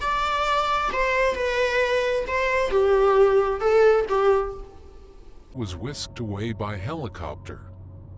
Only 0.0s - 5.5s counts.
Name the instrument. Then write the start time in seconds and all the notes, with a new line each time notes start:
viola
0.00 D5
0.92 C5
1.35 B4
2.27 C5
2.70 G4
3.60 A4
4.08 G4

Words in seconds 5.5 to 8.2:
was whisked away by helicopter.